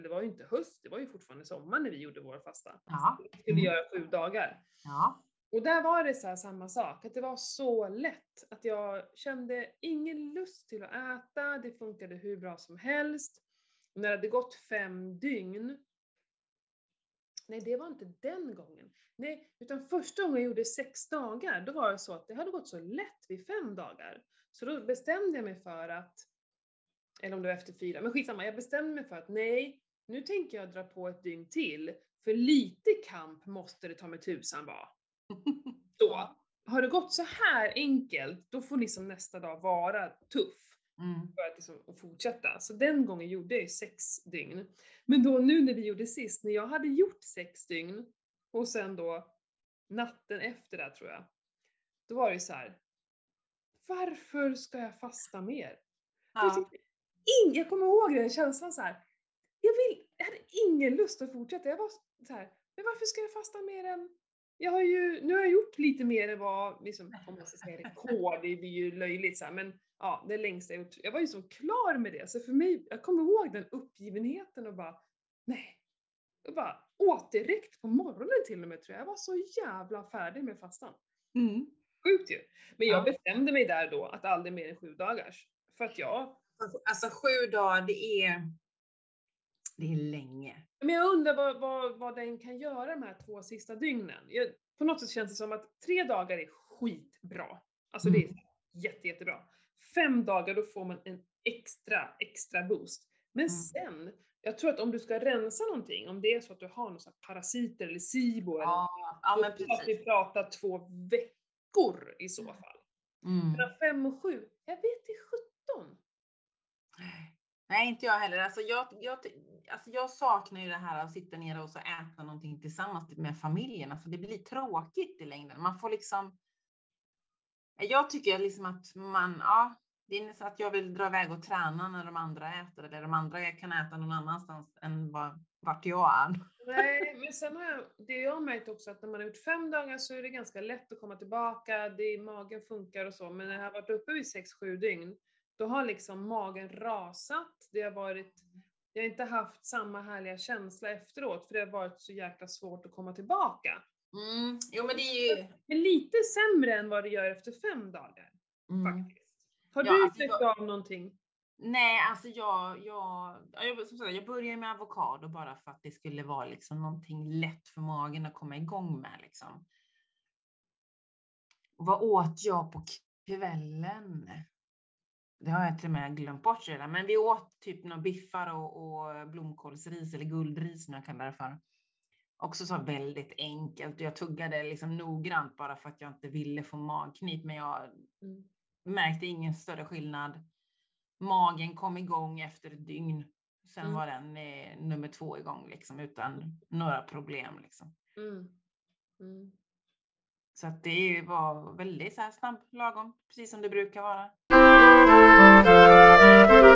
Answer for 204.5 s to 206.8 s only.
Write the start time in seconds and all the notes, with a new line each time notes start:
204.50 C4 E4 G4 C5
204.77 B3
205.05 A3 A4
205.37 G3
205.63 F3 A4 C5 F5
205.89 D5
206.17 G3 A#4 E5
206.48 C4 A4 C5
206.61 G4 A#4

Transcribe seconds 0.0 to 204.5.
Det var ju inte höst, det var ju fortfarande sommar när vi gjorde vår fasta. Ja. Vi skulle Mm. göra sju dagar. Ja. Och där var det så här samma sak, att det var så lätt. Att jag kände ingen lust till att äta, det funkade hur bra som helst. Och när det hade gått fem dygn, nej det var inte den gången. Nej, utan första gången jag gjorde sex dagar, då var det så att det hade gått så lätt vid fem dagar. Så då bestämde jag mig för att, eller om det var efter fyra, men skitsamma, jag bestämde mig för att nej, nu tänker jag dra på ett dygn till, för lite kamp måste det ta med tusan vara. Då. Har det gått så här enkelt, då får liksom nästa dag vara tuff Mm. för att liksom fortsätta. Så den gången gjorde jag ju sex dygn. Men då nu när vi gjorde sist, när jag hade gjort sex dygn och sen då natten efter där tror jag, då var det ju så här. Varför ska jag fasta mer? Jag, Ja. ing, jag kommer ihåg den känslan så här. Jag, vill, jag hade ingen lust att fortsätta. Jag var så här, men varför ska jag fasta mer än... Jag har ju, nu har jag gjort lite mer än vad, liksom, om man ska säga rekord, det blir ju löjligt så här, men ja, det längsta jag gjort. Jag var ju så klar med det, så för mig, jag kommer ihåg den uppgivenheten och bara, nej. Jag bara åt direkt på morgonen till och med tror jag. Jag var så jävla färdig med fastan. Mm. Sjukt ju. Men jag Ja. bestämde mig där då att aldrig mer än sju dagars. För att jag Alltså sju dagar, det är, det är länge. Men jag undrar vad, vad, vad den kan göra de här två sista dygnen. Jag, på något sätt känns det som att tre dagar är skitbra. Alltså det är Mm. jätte, jättebra. Fem dagar då får man en extra, extra boost. Men Mm. sen, jag tror att om du ska rensa någonting, om det är så att du har några parasiter eller SIBO eller Ja, ja då tror jag att vi pratar två veckor i så fall. Mm. Mellan fem och sju, jag vet i Nej, inte jag heller. Alltså jag, jag, alltså jag saknar ju det här att sitta ner och så äta någonting tillsammans typ med familjen. Alltså det blir tråkigt i längden. Man får liksom... Jag tycker liksom att man, ja, det är så att jag vill dra iväg och träna när de andra äter eller de andra kan äta någon annanstans än var, vart jag är. Nej, men sen har jag, det jag har märkt också att när man har gjort fem dagar så är det ganska lätt att komma tillbaka, det, magen funkar och så, men när jag har varit uppe i sex, sju dygn, då har liksom magen rasat, det har varit, jag har inte haft samma härliga känsla efteråt, för det har varit så jäkla svårt att komma tillbaka. Mm. Jo men det är ju... Men lite sämre än vad det gör efter fem dagar, Mm. faktiskt. Har Ja, du alltså släppt jag- av någonting? Nej, alltså jag, jag, ja, jag, som sagt, jag började med avokado bara för att det skulle vara liksom någonting lätt för magen att komma igång med. Liksom. Vad åt jag på kvällen? Det har jag till och med glömt bort redan, men vi åt typ några biffar och, och blomkålsris eller guldris som jag kallar det för. Också så väldigt enkelt och jag tuggade liksom noggrant bara för att jag inte ville få magknip, men jag Mm. märkte ingen större skillnad. Magen kom igång efter ett dygn. Sen Mm. var den eh, nummer två igång liksom, utan några problem. Liksom. Mm. Mm. Så att det var väldigt så här snabb, lagom, precis som det brukar vara.